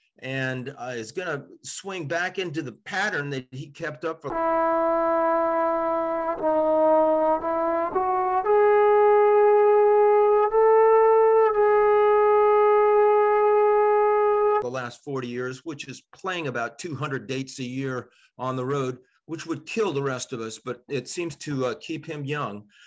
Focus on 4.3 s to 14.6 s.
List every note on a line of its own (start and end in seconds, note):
4.30 6.37 E4
6.37 7.40 D#4
7.40 7.92 E4
7.93 8.44 F#4
8.44 10.50 G#4
10.50 11.54 A4
11.54 14.62 G#4